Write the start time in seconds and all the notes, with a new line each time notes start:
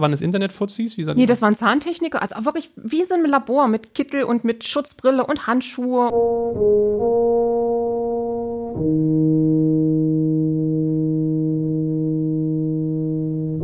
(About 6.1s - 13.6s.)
6.10 A#3
6.55 G#3
6.99 A#3
8.75 D#3